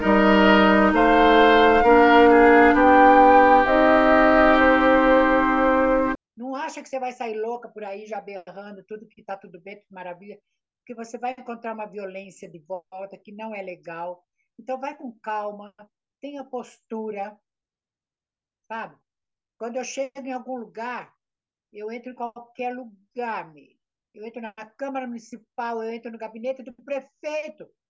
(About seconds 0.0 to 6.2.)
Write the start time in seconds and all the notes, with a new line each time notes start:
0.00 G3 D#4 A#4 D#5
0.92 A3 C5 F5
1.83 A#3 D4 A#4
2.29 G#4
2.73 B3 G4 G5
3.65 C4 D#4 D#5
4.58 C5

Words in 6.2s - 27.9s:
Não acha que você vai sair louca por aí já berrando tudo que está tudo bem, tudo maravilha, porque você vai encontrar uma violência de volta que não é legal. Então, vai com calma, tenha postura, sabe? Quando eu chego em algum lugar, eu entro em qualquer lugar, mesmo eu entro na Câmara Municipal, eu entro no gabinete do prefeito,